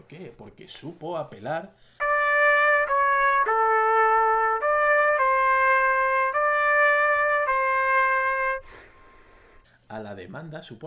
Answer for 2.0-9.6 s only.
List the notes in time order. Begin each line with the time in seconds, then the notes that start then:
2.00 D5
2.87 C#5
3.46 A4
4.61 D5
5.18 C5
6.33 D5
7.47 C5